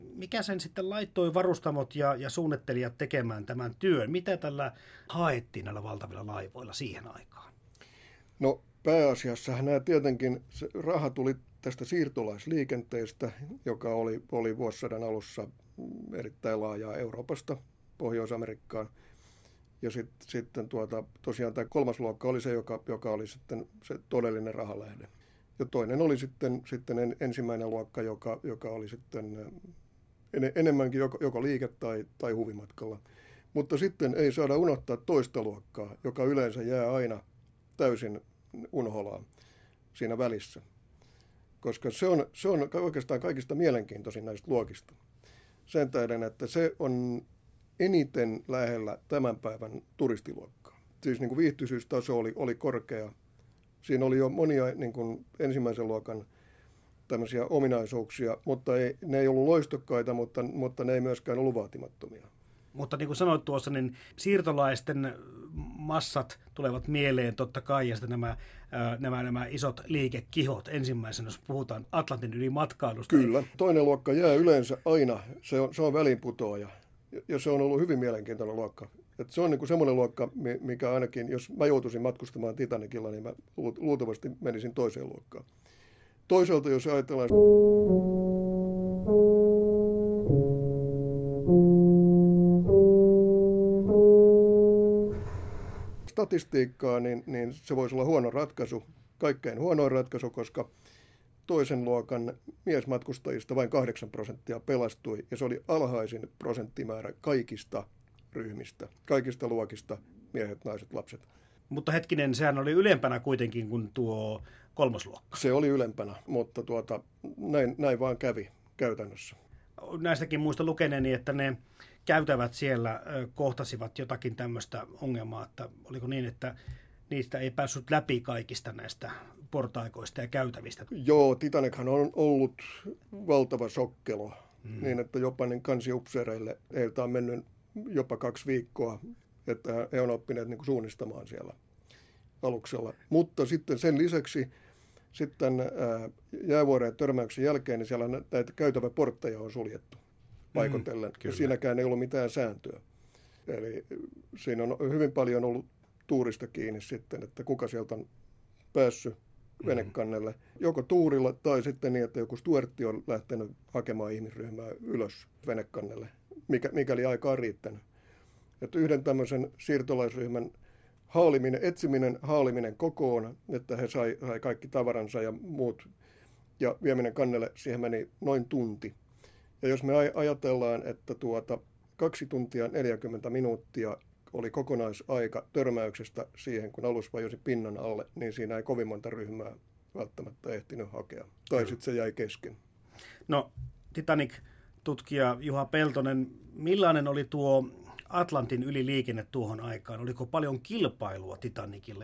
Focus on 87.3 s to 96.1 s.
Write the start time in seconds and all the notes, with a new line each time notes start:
87.30 G#3
87.86 F#3
89.06 G#3
90.28 C#3
91.46 F3
92.67 G3
93.87 G#3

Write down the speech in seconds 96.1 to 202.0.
statistiikkaa, niin, niin se voisi olla huono ratkaisu, kaikkein huonoin ratkaisu, koska– toisen luokan miesmatkustajista vain 8 prosenttia pelastui ja se oli alhaisin prosenttimäärä kaikista ryhmistä, kaikista luokista, miehet, naiset, lapset. Mutta hetkinen, sehän oli ylempänä kuitenkin kuin tuo kolmosluokka. Se oli ylempänä, mutta tuota, näin, näin vaan kävi käytännössä. Näistäkin muista lukeneeni, että ne käytävät siellä kohtasivat jotakin tämmöistä ongelmaa, että oliko niin, että niistä ei päässyt läpi kaikista näistä portaikoista ja käytävistä. Joo, Titanichan on ollut valtava sokkelo, mm. niin että jopa niin kansiupseereille heiltä on mennyt jopa kaksi viikkoa, että he on oppineet niin kuin suunnistamaan siellä aluksella. Mutta sitten sen lisäksi sitten jäävuoreen törmäyksen jälkeen, niin siellä näitä käytäväportteja on suljettu paikotellen. Mm, Siinäkään ei ollut mitään sääntöä. Eli siinä on hyvin paljon ollut tuurista kiinni sitten, että kuka sieltä on päässyt venekannelle. Joko tuurilla tai sitten niin, että joku stuertti on lähtenyt hakemaan ihmisryhmää ylös venekannelle, mikä, mikäli aika on riittänyt. Että yhden tämmöisen siirtolaisryhmän haaliminen, etsiminen, haaliminen kokoon, että he sai, sai kaikki tavaransa ja muut, ja vieminen kannelle, siihen meni noin tunti. Ja jos me ajatellaan, että tuota, kaksi tuntia 40 minuuttia oli kokonaisaika törmäyksestä siihen, kun alus vajosi pinnan alle, niin siinä ei kovin monta ryhmää välttämättä ehtinyt hakea. Tai sitten se jäi kesken. No, Titanic-tutkija Juha Peltonen, millainen oli tuo Atlantin yliliikenne tuohon aikaan? Oliko paljon kilpailua Titanicilla